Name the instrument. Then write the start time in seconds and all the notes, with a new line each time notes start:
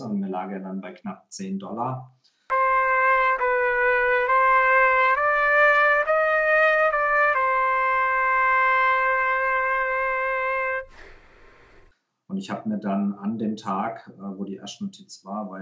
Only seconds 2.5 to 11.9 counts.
trumpet
2.50 C5
3.39 B4
4.28 C5
5.16 D5
6.06 D#5
6.91 D5
7.34 C5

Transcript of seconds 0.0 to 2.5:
Und mir lag ja dann bei knapp 10 Dollar.